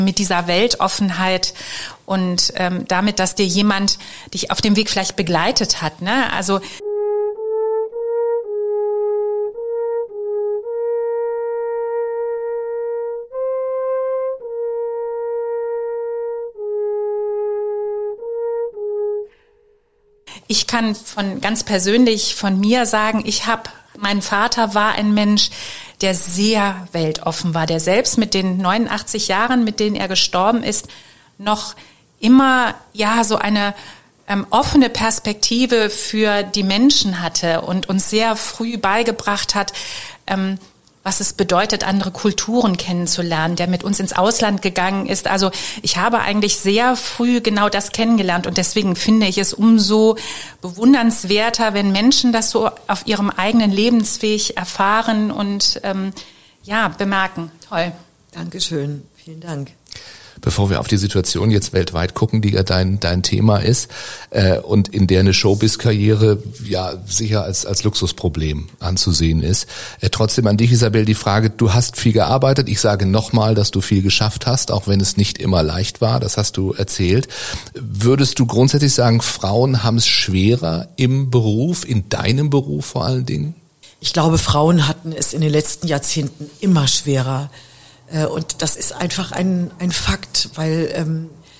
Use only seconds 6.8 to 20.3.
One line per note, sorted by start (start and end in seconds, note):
6.80 7.34 G#4
7.35 7.89 A4
7.92 8.43 A#4
8.43 9.51 G#4
9.54 10.08 A#4
10.08 10.62 G#4
10.62 13.31 A#4
13.31 14.39 C5
14.40 16.54 A#4
16.54 18.17 G#4
18.18 18.72 A#4
18.73 19.27 G#4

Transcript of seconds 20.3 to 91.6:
ich kann von ganz persönlich von mir sagen, ich habe, mein Vater war ein Mensch, der sehr weltoffen war, der selbst mit den 89 Jahren, mit denen er gestorben ist, noch immer ja so eine ähm, offene Perspektive für die Menschen hatte und uns sehr früh beigebracht hat, ähm, was es bedeutet, andere Kulturen kennenzulernen, der mit uns ins Ausland gegangen ist. Also ich habe eigentlich sehr früh genau das kennengelernt und deswegen finde ich es umso bewundernswerter, wenn Menschen das so auf ihrem eigenen Lebensweg erfahren und ähm, ja bemerken. Toll. Dankeschön. Vielen Dank bevor wir auf die Situation jetzt weltweit gucken, die ja dein, dein Thema ist, äh, und in der eine Showbiz-Karriere ja sicher als, als Luxusproblem anzusehen ist. Äh, trotzdem an dich, Isabel, die Frage, du hast viel gearbeitet. Ich sage nochmal, dass du viel geschafft hast, auch wenn es nicht immer leicht war. Das hast du erzählt. Würdest du grundsätzlich sagen, Frauen haben es schwerer im Beruf, in deinem Beruf vor allen Dingen? Ich glaube, Frauen hatten es in den letzten Jahrzehnten immer schwerer. Äh, und das ist einfach ein, ein Fakt, weil ähm,